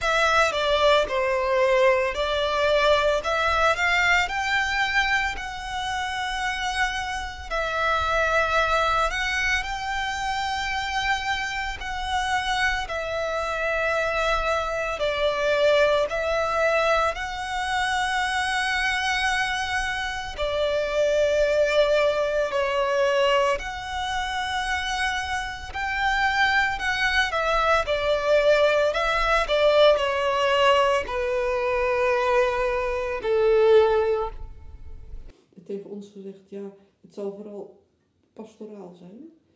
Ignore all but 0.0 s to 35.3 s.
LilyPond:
\new Staff \with { instrumentName = "violin" } { \time 4/4 \tempo 4 = 56 e''8 d''8 c''4 d''4 e''8 f''8 | g''4 fis''2 e''4~ | e''8 fis''8 g''2 fis''4 | e''2 d''4 e''4 |
fis''2. d''4~ | d''4 cis''4 fis''2 | g''4 fis''8 e''8 d''4 e''8 d''8 | cis''4 b'2 a'4 | }